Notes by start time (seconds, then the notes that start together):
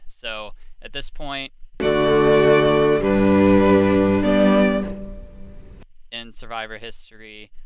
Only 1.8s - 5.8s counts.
1.80 D3 A3 F#4 D5
3.00 G2 G3 D4 B4
4.23 G3 B3 D5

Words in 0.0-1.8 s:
So at this point